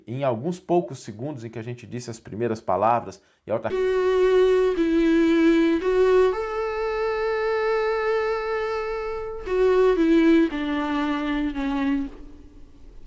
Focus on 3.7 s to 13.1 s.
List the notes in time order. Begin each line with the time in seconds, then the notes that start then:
3.70 F#4
4.76 E4
5.81 F#4
6.32 A4
9.46 F#4
9.96 E4
10.51 D4
11.54 C#4